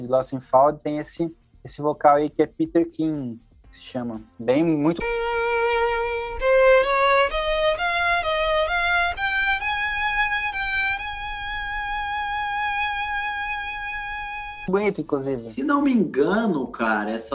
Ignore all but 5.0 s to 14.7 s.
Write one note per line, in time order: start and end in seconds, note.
5.00 6.38 A#4
6.40 6.83 C5
6.83 7.30 C#5
7.31 7.77 D#5
7.77 8.23 F5
8.23 8.67 D#5
8.67 9.13 F5
9.16 9.60 G5
9.60 10.53 G#5
10.53 10.98 G5
10.98 14.67 G#5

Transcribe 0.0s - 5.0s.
de Lost and Found, tem esse, esse vocal aí que é Peter King, se chama. Bem, muito